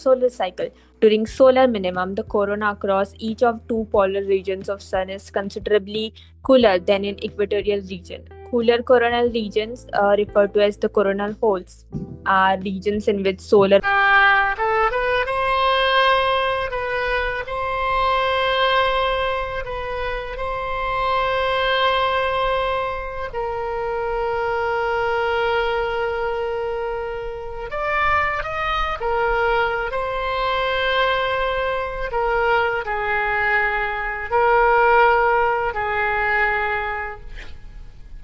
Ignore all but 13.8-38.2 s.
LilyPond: \new Staff \with { instrumentName = "oboe" } { \time 4/4 \tempo 4 = 82 g'4 a'8 b'8 c''2 | b'4 c''2. | b'4 c''2.~ | c''4 ais'2.~ |
ais'2. d''4 | dis''8. ais'4~ ais'16 c''2~ | c''4 ais'4 gis'2 | ais'2 gis'2 | }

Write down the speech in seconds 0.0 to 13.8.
solar cycle. During solar minimum, the corona across each of two polar regions of sun is considerably cooler than in equatorial region. Cooler coronal regions, are referred to as the coronal holes, are regions in which solar